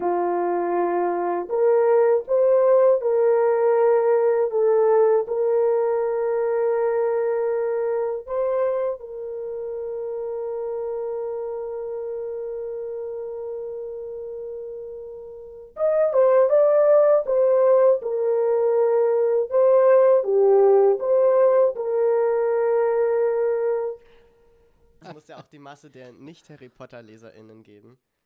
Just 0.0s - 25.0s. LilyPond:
\new Staff \with { instrumentName = "horn" } { \time 4/4 \tempo 4 = 80 f'2 ais'4 c''4 | ais'2 a'4 ais'4~ | ais'2. c''4 | ais'1~ |
ais'1~ | ais'4 dis''8 c''8 d''4 c''4 | ais'2 c''4 g'4 | c''4 ais'2. | }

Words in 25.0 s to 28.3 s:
Es muss ja auch die Masse der Nicht-Harry Potter-LeserInnen geben,